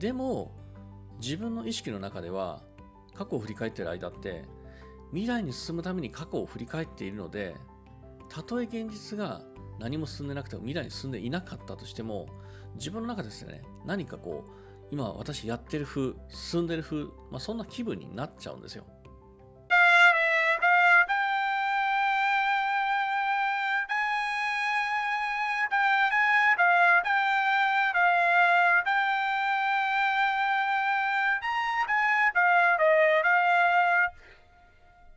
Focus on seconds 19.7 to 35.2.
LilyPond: \new Staff \with { instrumentName = "trumpet" } { \time 4/4 \tempo 4 = 133 f''4 e''4 f''4 g''4~ | g''1~ | g''4~ g''16 gis''2~ gis''8.~ | gis''4~ gis''16 g''4 gis''4 f''8.~ |
f''16 g''2 f''4.~ f''16~ | f''16 g''2.~ g''8.~ | g''2 ais''4 gis''4 | f''4 dis''4 f''2 | }